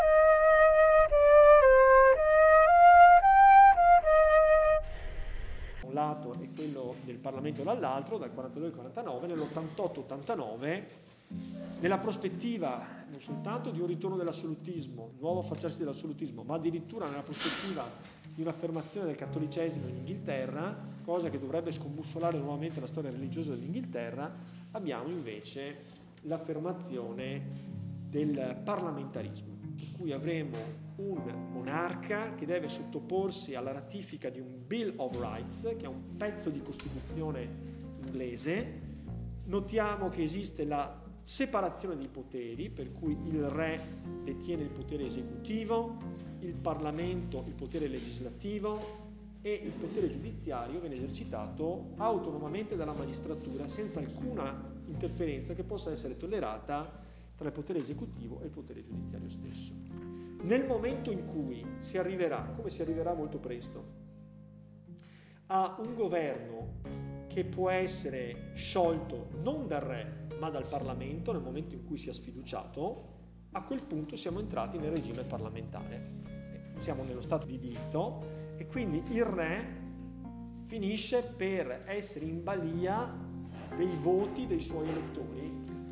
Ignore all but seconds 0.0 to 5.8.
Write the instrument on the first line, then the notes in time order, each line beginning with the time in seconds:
flute
0.00 D#5
1.10 D5
1.61 C5
2.15 D#5
2.66 F5
3.21 G5
3.75 F5
4.02 D#5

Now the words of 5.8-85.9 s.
un lato e quello del Parlamento dall'altro, dal 42 al 49, nell'88-89, nella prospettiva non soltanto di un ritorno dell'assolutismo, nuovo affacciarsi dell'assolutismo, ma addirittura nella prospettiva di un'affermazione del cattolicesimo in Inghilterra, cosa che dovrebbe scombussolare nuovamente la storia religiosa dell'Inghilterra, abbiamo invece l'affermazione del parlamentarismo, in cui avremo un monarca che deve sottoporsi alla ratifica di un Bill of Rights, che è un pezzo di Costituzione inglese. Notiamo che esiste la separazione dei poteri, per cui il re detiene il potere esecutivo, il Parlamento il potere legislativo e il potere giudiziario viene esercitato autonomamente dalla magistratura senza alcuna interferenza che possa essere tollerata tra il potere esecutivo e il potere giudiziario stesso. Nel momento in cui si arriverà, come si arriverà molto presto, a un governo che può essere sciolto non dal re ma dal Parlamento nel momento in cui sia sfiduciato, a quel punto siamo entrati nel regime parlamentare. Siamo nello Stato di diritto e quindi il re finisce per essere in balia dei voti dei suoi elettori.